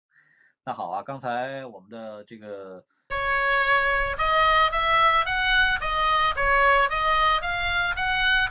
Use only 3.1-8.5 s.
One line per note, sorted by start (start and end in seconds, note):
3.10 4.16 C#5
4.17 4.71 D#5
4.71 5.25 E5
5.25 5.79 F#5
5.80 6.34 D#5
6.36 6.89 C#5
6.89 7.41 D#5
7.41 7.95 F5
7.96 8.50 F#5